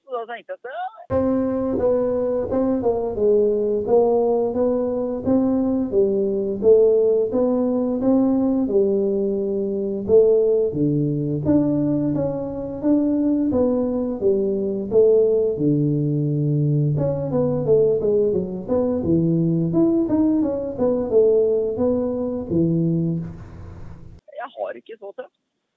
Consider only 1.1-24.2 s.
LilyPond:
\new Staff \with { instrumentName = "tuba" } { \time 4/4 \tempo 4 = 87 c'4 b4 c'8 ais8 gis4 | ais4 b4 c'4 g4 | a4 b4 c'4 g4~ | g4 a4 d4 d'4 |
cis'4 d'4 b4 g4 | a4 d2 cis'8 b8 | a8 gis8 fis8 b8 e4 e'8 dis'8 | cis'8 b8 a4 b4 e4 | }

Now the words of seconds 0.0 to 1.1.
Så da tenkte jeg at ja,